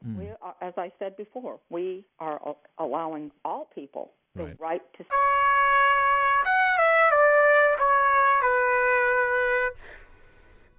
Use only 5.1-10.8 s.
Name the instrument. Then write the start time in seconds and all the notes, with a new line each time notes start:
trumpet
5.10 C#5
6.45 F#5
6.78 E5
7.11 D5
7.78 C#5
8.41 B4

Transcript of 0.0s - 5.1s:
Mm. We are, as I said before, we are allowing all people the right, right to